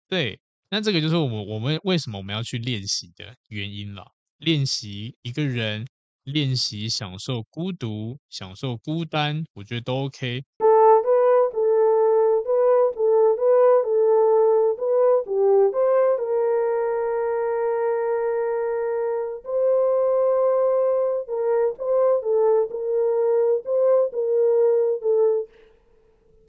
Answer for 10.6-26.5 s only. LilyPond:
\new Staff \with { instrumentName = "horn" } { \time 4/4 \tempo 4 = 129 a'4 b'4 a'2 | b'4 a'4 b'4 a'4~ | a'4 b'4 g'4 c''4 | ais'1~ |
ais'2. c''4~ | c''2. ais'4 | c''4 a'4 ais'2 | c''4 ais'2 a'4 | }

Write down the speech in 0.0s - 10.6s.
对，那这个就是我们我们为什么我们要去练习的原因了。练习一个人，练习享受孤独，享受孤单，我觉得都 OK。